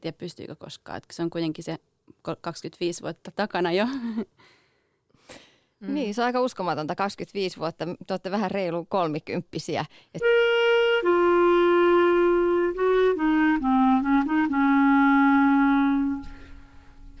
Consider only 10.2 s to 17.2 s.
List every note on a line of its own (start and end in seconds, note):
10.20 11.02 A#4
11.02 12.74 F4
12.74 13.15 F#4
13.15 13.57 D#4
13.59 14.01 C4
14.01 14.23 C#4
14.25 14.47 D#4
14.49 16.20 C#4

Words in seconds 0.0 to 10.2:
tiedä pystyykö koskaan. Et se on kuitenkin se 25 vuotta takana jo. Mm. Niin, se on aika uskomatonta. 25 vuotta, te olette vähän reilu kolmikymppisiä ja